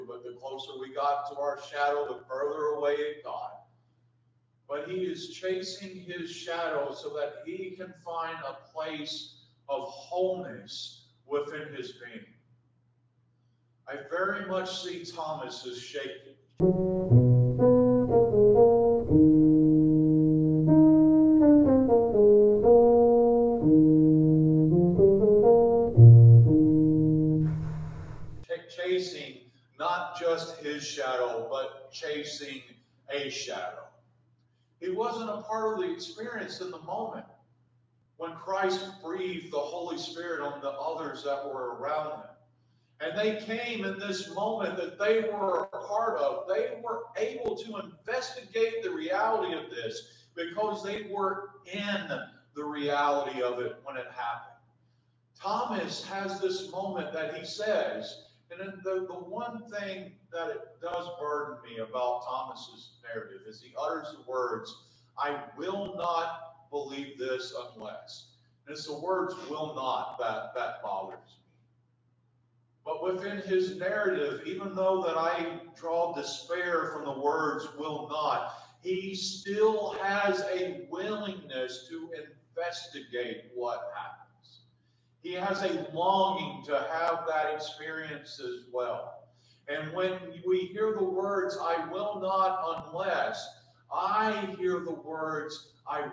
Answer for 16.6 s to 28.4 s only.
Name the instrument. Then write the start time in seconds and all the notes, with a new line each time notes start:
tuba
16.60 F#3
17.10 B2
17.58 B3
18.10 A#3
18.31 G#3
18.54 A#3
19.10 D#3
20.67 D#4
21.40 D4
21.65 C4
21.88 A#3
22.12 G#3
22.62 A#3
23.61 D#3
24.70 F3
24.97 G3
25.19 G#3
25.43 A#3
25.97 A#2
26.45 D#3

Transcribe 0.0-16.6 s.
but the closer we got to our shadow, the further away it got but he is chasing his shadow so that he can find a place of wholeness within his being. I very much see Thomas as shaking,